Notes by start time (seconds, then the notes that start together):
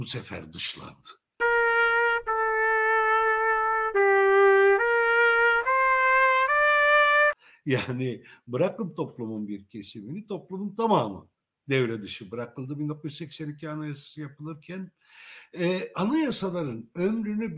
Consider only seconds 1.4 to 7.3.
1.40 A#4
2.26 A4
3.94 G4
4.78 A#4
5.65 C5
6.47 D5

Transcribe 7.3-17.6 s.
Yani bırakın toplumun bir kesimini, toplumun tamamı devre dışı bırakıldı 1982 Anayasası yapılırken. E, anayasaların ömrünü